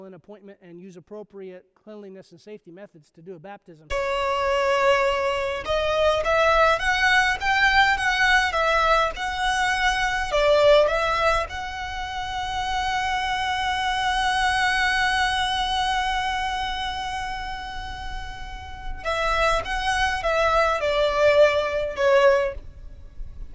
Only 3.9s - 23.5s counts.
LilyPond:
\new Staff \with { instrumentName = "violin" } { \time 4/4 \tempo 4 = 103 cis''2. dis''4 | e''4 fis''4 g''4 fis''4 | e''4 fis''2 d''4 | e''4 fis''2.~ |
fis''1~ | fis''1~ | fis''2 e''4 fis''4 | e''4 d''2 cis''4 | }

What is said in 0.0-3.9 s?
an appointment and use appropriate cleanliness and safety methods to do a baptism